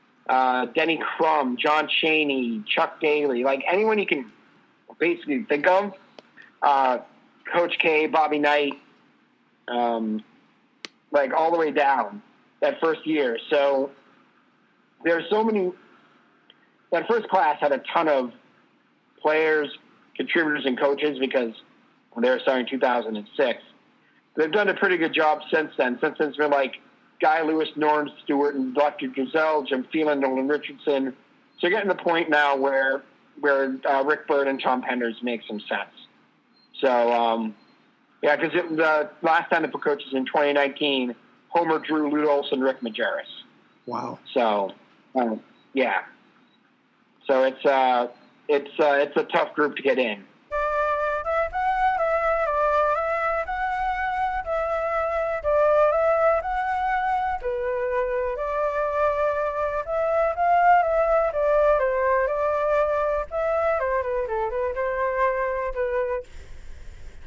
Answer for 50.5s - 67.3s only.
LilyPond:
\new Staff \with { instrumentName = "flute" } { \time 4/4 \tempo 4 = 122 d''4. e''8 fis''4 e''4 | d''4 e''4 fis''2 | e''2 d''4 e''4 | fis''2 b'2 |
d''2. e''4 | f''4 e''4 d''4 c''4 | d''2 e''4 c''8 b'8 | a'8 b'8 c''2 b'4 | }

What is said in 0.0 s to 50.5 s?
uh, Denny Crum, John Cheney, Chuck Daly, like anyone you can basically think of. Uh, Coach K, Bobby Knight, um, like all the way down that first year. So there's so many. That first class had a ton of players, contributors, and coaches because they were starting 2006. They've done a pretty good job since then. Since then, it's been like Guy Lewis, Norm Stewart, and Driesell, Jim Phelan, Nolan Richardson. So you're getting to the point now where where uh, Rick Byrd and Tom Penders make some sense. So um, yeah, because the last time they put coaches in 2019, Homer Drew, Lute Olson, Rick Majerus. wow. So uh, yeah, so it's uh, it's uh, it's a tough group to get in,